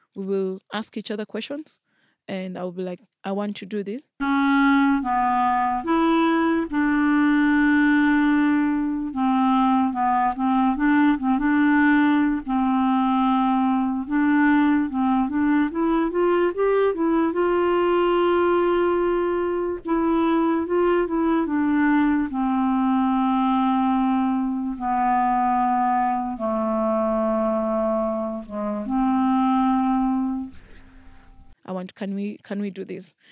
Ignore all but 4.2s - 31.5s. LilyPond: \new Staff \with { instrumentName = "clarinet" } { \time 4/4 \tempo 4 = 73 cis'4 b4 e'4 d'4~ | d'2 c'4 b8 c'8 | d'8 c'16 d'4~ d'16 c'2 | d'4 c'8 d'8 e'8 f'8 g'8 e'8 |
f'2. e'4 | f'8 e'8 d'4 c'2~ | c'4 b2 a4~ | a4. gis8 c'2 | }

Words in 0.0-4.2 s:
we will ask each other questions, and I'll be like, I want to do this.